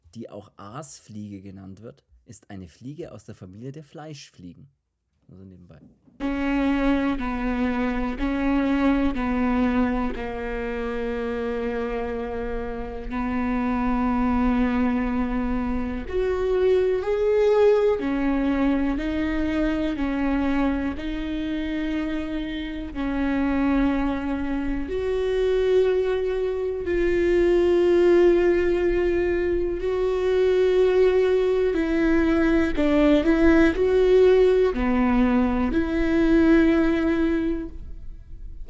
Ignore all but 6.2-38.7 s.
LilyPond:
\new Staff \with { instrumentName = "viola" } { \time 4/4 \tempo 4 = 61 cis'4 b4 cis'4 b4 | ais2. b4~ | b2 fis'4 gis'4 | cis'4 dis'4 cis'4 dis'4~ |
dis'4 cis'2 fis'4~ | fis'4 f'2. | fis'2 e'4 d'8 e'8 | fis'4 b4 e'2 | }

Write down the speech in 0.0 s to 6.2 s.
die auch Aasfliege genannt wird, ist eine Fliege aus der Familie der Fleischfliegen. Also nebenbei.